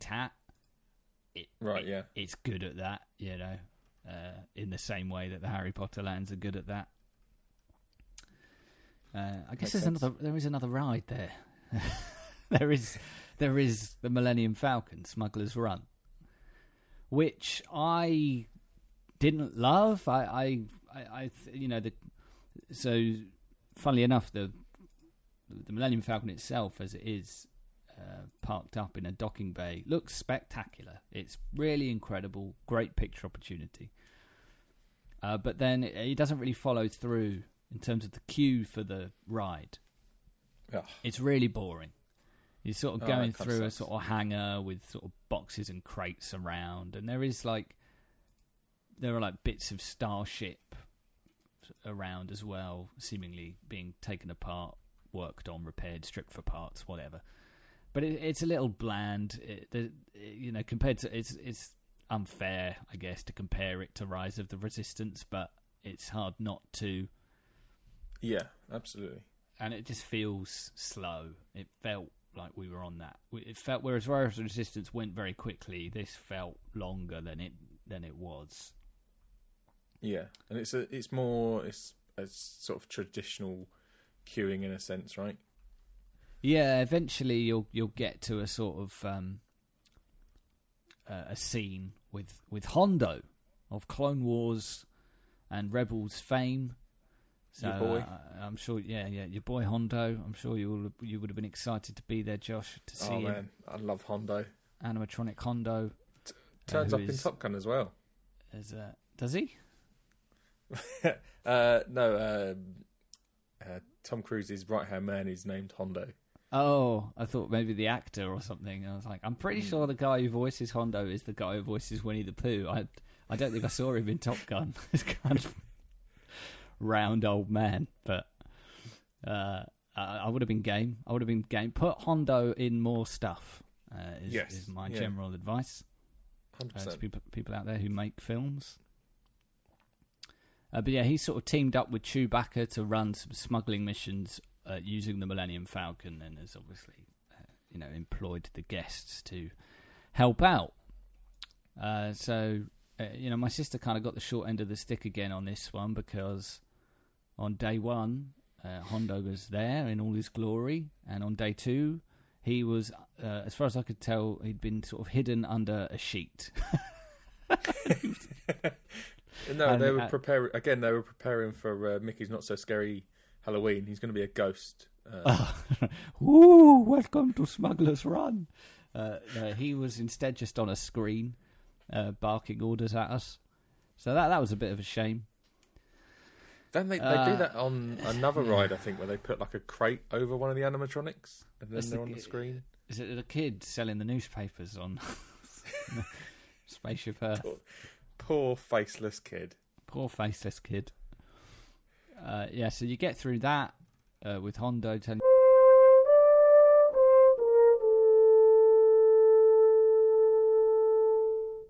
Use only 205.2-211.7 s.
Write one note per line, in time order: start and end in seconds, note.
205.20 206.05 C5
206.05 206.92 D5
206.93 207.37 C5
207.38 207.80 A#4
207.80 211.69 A4